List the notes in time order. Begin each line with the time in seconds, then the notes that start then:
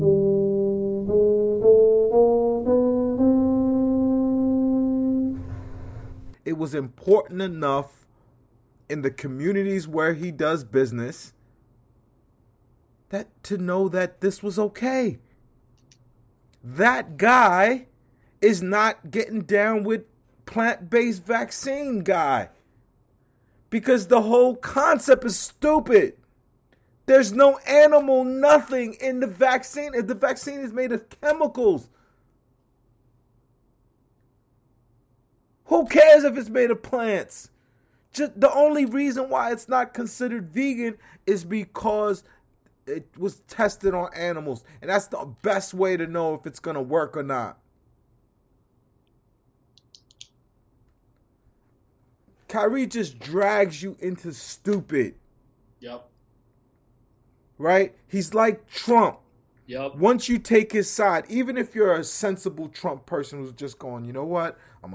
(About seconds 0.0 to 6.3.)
0.00 G3
1.07 G#3
1.61 A3
2.11 A#3
2.65 B3
3.18 C4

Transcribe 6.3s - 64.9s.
it was important enough in the communities where he does business that to know that this was okay. That guy is not getting down with plant-based vaccine guy because the whole concept is stupid. There's no animal nothing in the vaccine. If the vaccine is made of chemicals. Who cares if it's made of plants? Just the only reason why it's not considered vegan is because it was tested on animals, and that's the best way to know if it's gonna work or not. Kyrie just drags you into stupid, Yep. right? He's like Trump. Yep. Once you take his side, even if you're a sensible Trump person who's just going, you know what? I'm